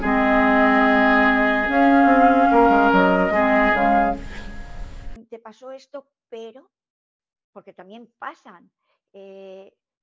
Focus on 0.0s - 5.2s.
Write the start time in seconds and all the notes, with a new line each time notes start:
0.00 G#3 C4 G#4 D#5
1.66 C#4 F5
2.04 C4
2.50 A#3 A#4
2.69 G#3
2.92 F#3 D#5
3.29 G#3 C4 G#4
3.72 C#3 G#3 F5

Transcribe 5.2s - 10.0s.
te pasó esto, pero, porque también pasan eh,